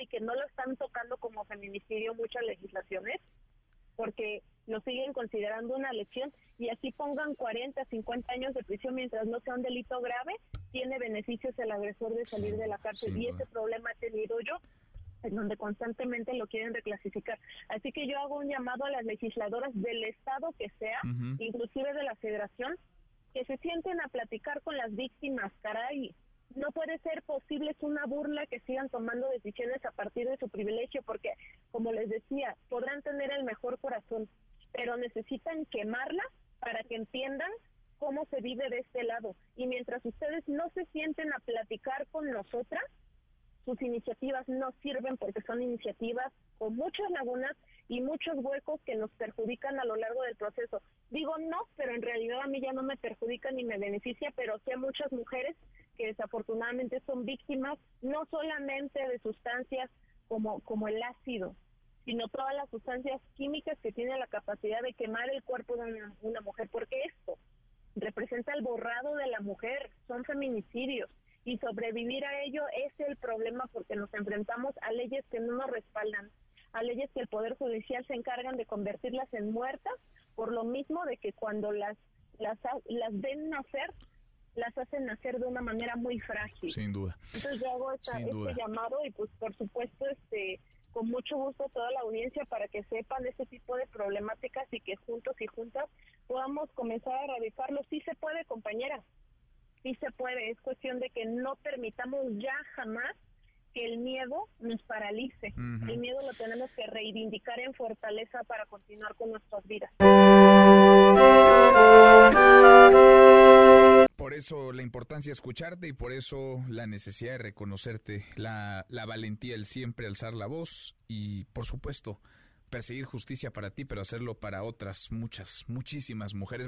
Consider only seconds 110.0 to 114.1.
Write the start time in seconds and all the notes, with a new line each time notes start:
110.00 G3 G4 B4 D5
111.14 C4 C5 E5
111.49 B3
111.73 A3 A4 F5
112.32 B3 G4 D5 G5
112.62 F5
112.91 C4 C5 E5